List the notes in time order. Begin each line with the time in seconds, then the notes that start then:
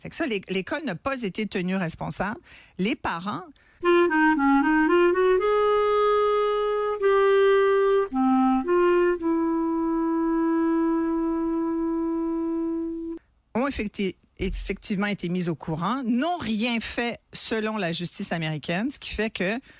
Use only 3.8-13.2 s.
3.82 F4
4.08 D#4
4.36 C#4
4.62 D#4
4.88 F4
5.13 F#4
5.39 G#4
7.00 G4
8.11 C4
8.64 F4
9.17 E4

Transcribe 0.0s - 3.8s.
Fait que ça, l'é- l'école n'a pas été tenue responsable. Les parents